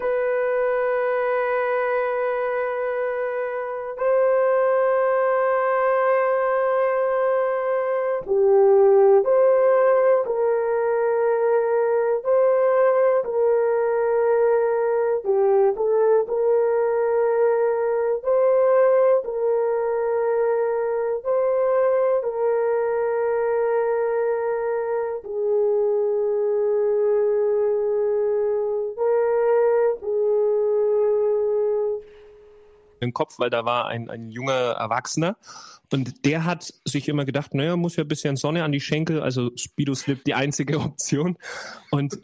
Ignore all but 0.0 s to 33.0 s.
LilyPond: \new Staff \with { instrumentName = "horn" } { \time 4/4 \tempo 4 = 60 b'1 | c''1~ | c''16 g'4 c''4 ais'4.~ ais'16~ | ais'16 c''4 ais'2 g'8 a'16~ |
a'16 ais'2 c''4 ais'8.~ | ais'4~ ais'16 c''4 ais'4.~ ais'16~ | ais'4~ ais'16 gis'2~ gis'8.~ | gis'4 ais'4 gis'2 | }